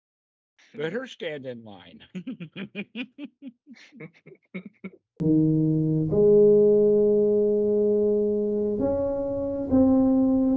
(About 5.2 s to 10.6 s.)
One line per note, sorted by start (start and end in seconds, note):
5.20 6.10 D#3
6.11 8.79 G#3
8.79 9.68 C#4
9.71 10.56 C4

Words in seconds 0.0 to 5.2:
Let her stand in line.